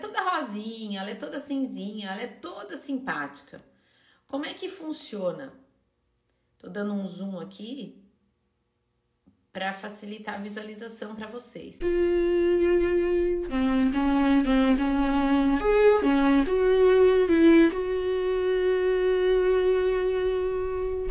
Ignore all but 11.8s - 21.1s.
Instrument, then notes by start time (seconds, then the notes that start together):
viola
11.81 F4
13.49 C4
13.93 C#4
14.45 C4
14.78 C#4
15.60 G#4
16.02 C#4
16.46 F#4
17.28 E4
17.71 F#4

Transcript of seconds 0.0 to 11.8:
toda rosinha, ela é toda cinzinha, ela é toda simpática. Como é que funciona? Tô dando um zoom aqui para facilitar a visualização para vocês,